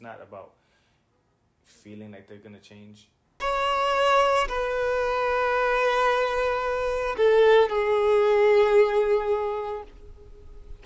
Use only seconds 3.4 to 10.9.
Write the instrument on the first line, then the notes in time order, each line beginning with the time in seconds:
violin
3.40 C#5
4.48 B4
7.17 A4
7.69 G#4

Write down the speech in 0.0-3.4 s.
not about feeling like they're gonna change.